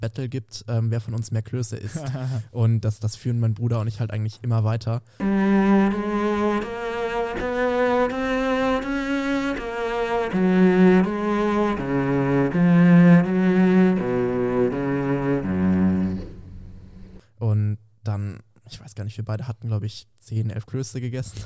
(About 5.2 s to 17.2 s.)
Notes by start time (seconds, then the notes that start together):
5.20 G3
5.91 G#3
6.62 A#3
7.40 B3
8.10 C4
8.83 C#4
9.57 A#3
10.33 F#3
11.04 G#3
11.78 C#3
12.53 F3
13.24 F#3
13.99 B2
14.71 C#3
15.43 F#2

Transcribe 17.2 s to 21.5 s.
Und dann, ich weiß gar nicht, wir beide hatten, glaube ich, 10, 11 Klöße gegessen